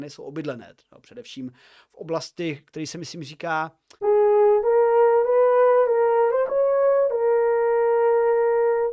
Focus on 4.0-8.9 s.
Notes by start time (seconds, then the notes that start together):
4.01 G#4
4.63 A#4
5.25 B4
5.86 A#4
6.31 C5
6.48 C#5
7.10 A#4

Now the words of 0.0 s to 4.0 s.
nejsou obydlené, třeba především v oblasti, který se myslím říká,